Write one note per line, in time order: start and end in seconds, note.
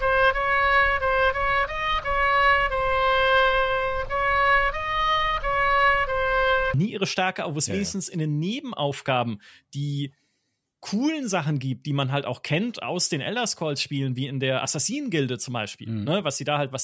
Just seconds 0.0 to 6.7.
0.00 0.33 C5
0.33 1.00 C#5
1.00 1.33 C5
1.33 1.67 C#5
1.67 2.01 D#5
2.04 2.70 C#5
2.70 4.05 C5
4.09 4.72 C#5
4.72 5.40 D#5
5.42 6.07 C#5
6.07 6.74 C5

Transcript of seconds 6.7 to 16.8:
nie ihre Stärke, aber wo es ja, wenigstens ja. in den Nebenaufgaben die coolen Sachen gibt, die man halt auch kennt aus den Elder Scrolls Spielen, wie in der Assassinen-Gilde zum Beispiel, mhm. ne, was sie da halt, was